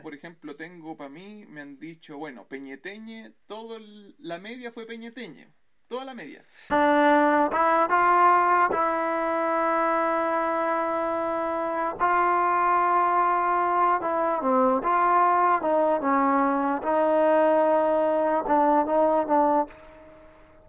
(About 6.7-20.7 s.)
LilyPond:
\new Staff \with { instrumentName = "trombone" } { \time 4/4 \tempo 4 = 148 d'2 e'4 f'4~ | f'4 e'2.~ | e'1~ | e'4 f'2.~ |
f'2 e'4 c'4 | f'2 dis'4 cis'4~ | cis'4 dis'2.~ | dis'4 d'4 dis'4 d'4 | }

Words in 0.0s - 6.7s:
No, por ejemplo, tengo para mí, me han dicho, bueno, Peñeteñe, todo el- la media fue Peñeteñe. Toda la media.